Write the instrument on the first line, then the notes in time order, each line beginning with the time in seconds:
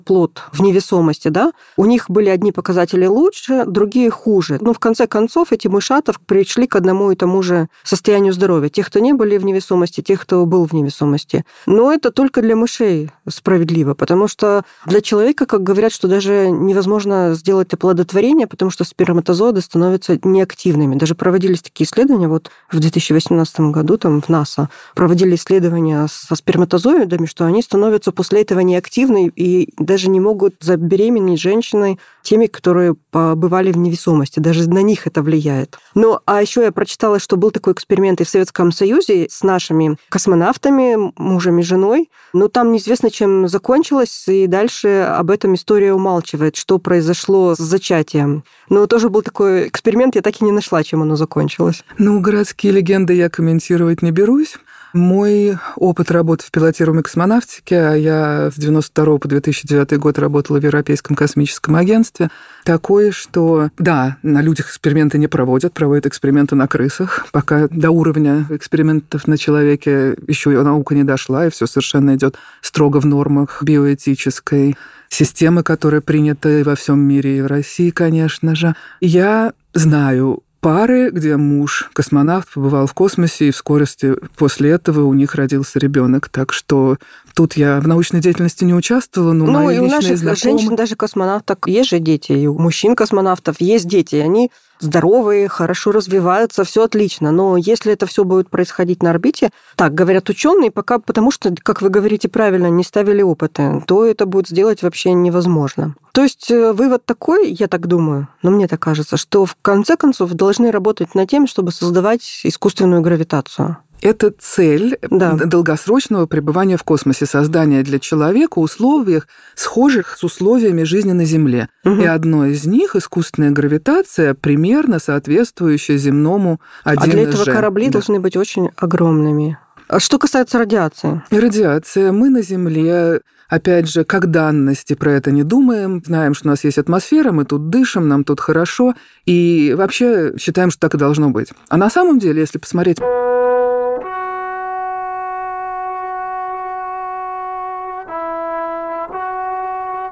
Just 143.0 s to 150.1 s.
trombone
143.00 B3
144.01 F#4
148.07 E4
149.12 F#4